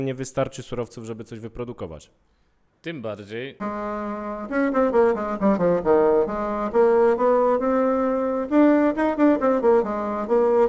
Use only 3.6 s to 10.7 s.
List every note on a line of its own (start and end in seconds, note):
3.60 4.48 G#3
4.49 4.72 C#4
4.73 4.92 C4
4.92 5.14 A#3
5.14 5.37 G#3
5.40 5.58 G3
5.58 5.80 F3
5.84 6.26 D#3
6.26 6.70 G#3
6.72 7.16 A#3
7.17 7.59 B3
7.59 8.48 C4
8.50 8.94 D4
8.96 9.16 D#4
9.16 9.39 D4
9.40 9.61 C4
9.61 9.83 A#3
9.83 10.27 G#3
10.27 10.69 A#3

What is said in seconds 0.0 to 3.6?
nie wystarczy surowców, żeby coś wyprodukować. Tym bardziej,